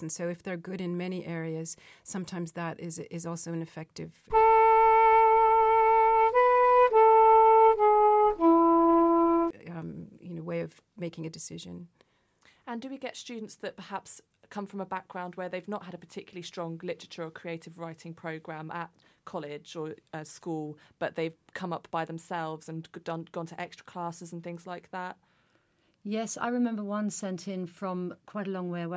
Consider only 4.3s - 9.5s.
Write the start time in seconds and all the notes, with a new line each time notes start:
4.32 A4
6.31 B4
6.90 A4
7.75 G#4
8.35 E4